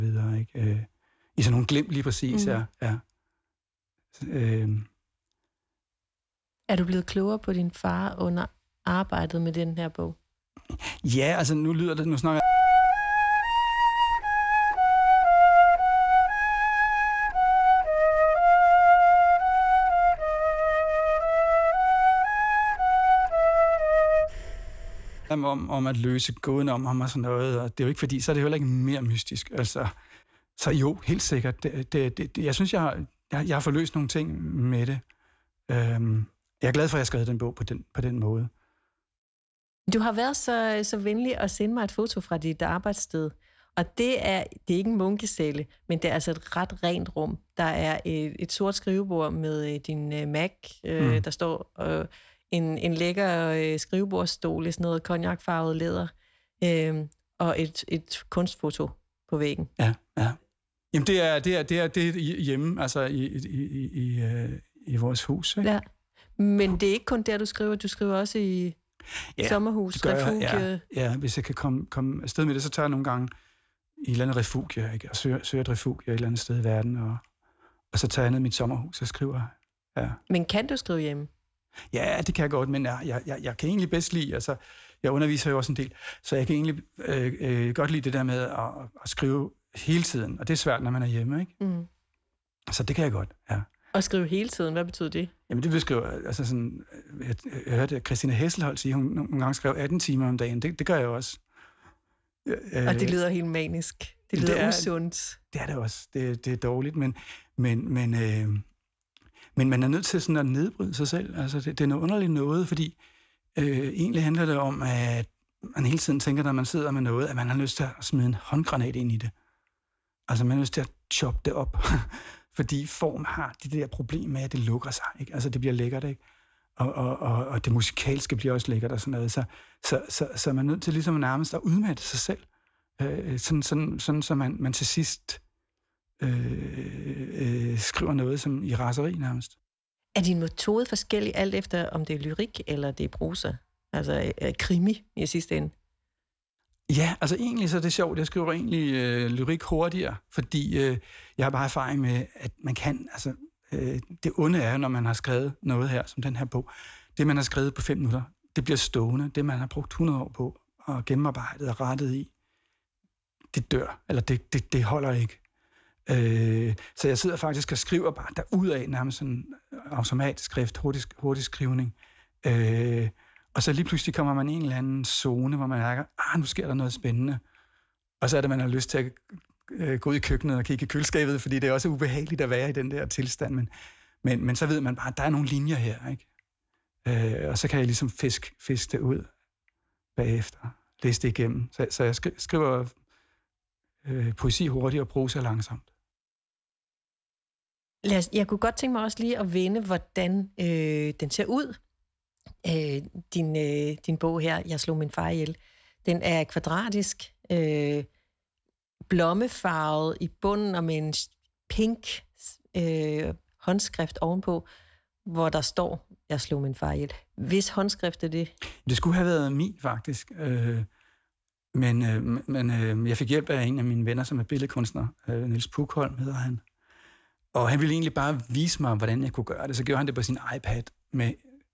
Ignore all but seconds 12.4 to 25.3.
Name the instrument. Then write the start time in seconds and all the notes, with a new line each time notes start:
flute
12.40 F#5
12.91 G#5
13.42 A#5
14.22 G#5
14.74 F#5
15.24 F5
15.76 F#5
16.27 G#5
17.32 F#5
17.84 D#5
18.34 F5
19.38 F#5
19.89 F5
20.17 D#5
21.20 E5
21.72 F#5
22.23 G#5
22.76 F#5
23.30 E5
23.78 D#5